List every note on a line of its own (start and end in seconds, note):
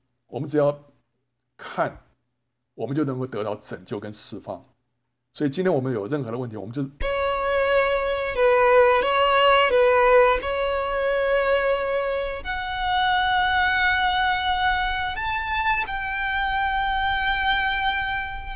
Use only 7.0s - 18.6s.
7.01 8.35 C#5
8.35 9.02 B4
9.02 9.70 C#5
9.70 10.38 B4
10.41 12.43 C#5
12.43 15.16 F#5
15.16 15.84 A5
15.86 18.56 G5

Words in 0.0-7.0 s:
我们只要看，我们就能够得到拯救跟释放。所以今天我们有任何的问题，我们就